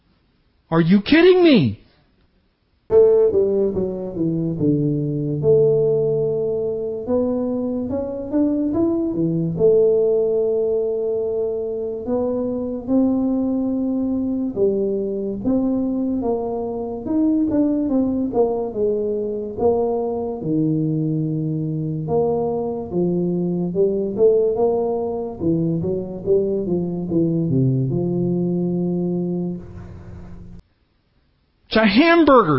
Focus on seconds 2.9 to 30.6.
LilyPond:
\new Staff \with { instrumentName = "tuba" } { \time 4/4 \tempo 4 = 72 a8 g8 fis8 e8 d4 a4~ | a4 b4 cis'8 d'8 e'8 e8 | a2. b4 | c'2 g4 c'4 |
ais4 dis'8 d'8 c'8 ais8 gis4 | ais4 dis2 ais4 | f4 g8 a8 ais4 e8 fis8 | g8 f8 e8 c8 f2 | }